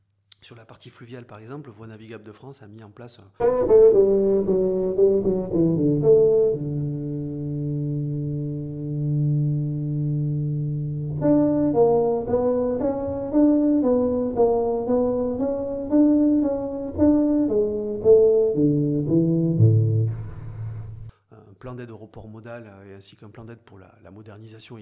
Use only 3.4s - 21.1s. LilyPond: \new Staff \with { instrumentName = "tuba" } { \time 4/4 \tempo 4 = 115 b8 a8 g4 fis4 g8 fis8 | e8 d8 a4 d2~ | d1~ | d2. d'4 |
ais4 b4 cis'4 d'4 | b4 ais4 b4 cis'4 | d'4 cis'4 d'4 gis4 | a4 d4 e4 a,4 | }